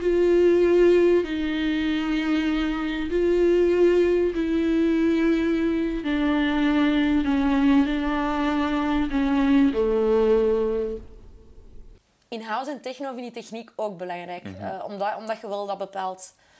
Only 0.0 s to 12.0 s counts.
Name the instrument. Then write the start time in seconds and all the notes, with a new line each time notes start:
viola
0.00 F4
1.24 D#4
3.10 F4
4.34 E4
6.04 D4
7.24 C#4
7.86 D4
9.10 C#4
9.73 A3